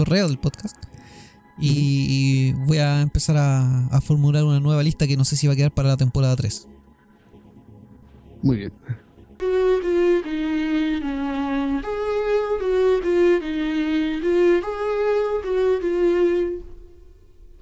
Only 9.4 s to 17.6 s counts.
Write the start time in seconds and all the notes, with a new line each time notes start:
9.40 F#4
9.82 F4
10.24 D#4
11.01 C#4
11.83 G#4
12.60 F#4
13.03 F4
13.41 D#4
14.22 F4
14.62 G#4
15.44 F#4
15.80 F4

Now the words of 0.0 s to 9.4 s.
correo del podcast. Y, y voy a empezar a, a formular una nueva lista que no sé si va a quedar para la temporada 3. Muy bien.